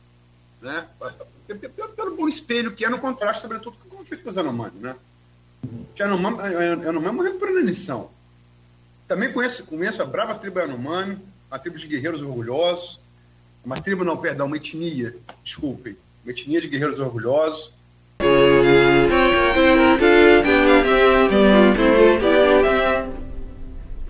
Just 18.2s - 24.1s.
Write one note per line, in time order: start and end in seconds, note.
18.20 19.09 C#3
18.20 19.53 F4
18.20 19.10 G#4
18.20 18.63 C#5
18.63 19.07 F5
19.09 19.31 C4
19.09 19.54 C#5
19.09 20.00 G5
19.34 19.55 A#3
19.54 19.99 C4
19.54 19.98 E4
19.54 19.76 C5
19.76 19.98 A#4
19.99 20.43 D4
19.99 20.43 F4
19.99 20.44 A4
19.99 20.44 F5
20.43 20.84 B3
20.43 20.84 D4
20.43 21.52 G4
20.43 20.66 G5
20.67 20.84 F5
20.84 21.28 C4
20.84 21.28 E5
21.29 21.74 G3
21.29 21.75 B3
21.29 21.75 D5
21.52 21.75 F4
21.76 22.20 A3
21.76 21.95 C4
21.76 21.98 E4
21.76 22.21 C5
21.95 22.17 F4
21.95 22.18 A4
22.18 22.65 B3
22.18 22.42 E4
22.18 23.07 G4
22.18 22.62 D5
22.42 22.64 D4
22.62 23.10 C4
22.62 23.07 E5